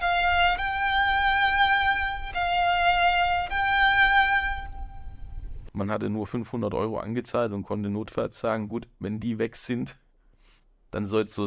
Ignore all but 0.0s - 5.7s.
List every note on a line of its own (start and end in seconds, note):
0.00 0.57 F5
0.57 2.32 G5
2.34 3.49 F5
3.49 4.65 G5